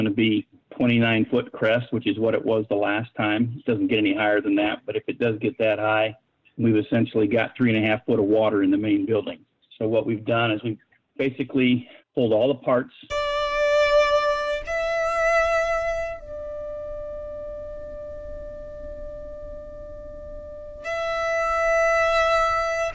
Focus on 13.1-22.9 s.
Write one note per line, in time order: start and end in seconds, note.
13.10 14.62 D5
14.66 16.20 E5
16.20 20.84 D5
20.84 22.91 E5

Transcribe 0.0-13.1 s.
to be 29 foot crest, which is what it was the last time. It doesn't get any higher than that, but if it does get that high, we've essentially got three and a half foot of water in the main building. So what we've done is we've basically pulled all the parts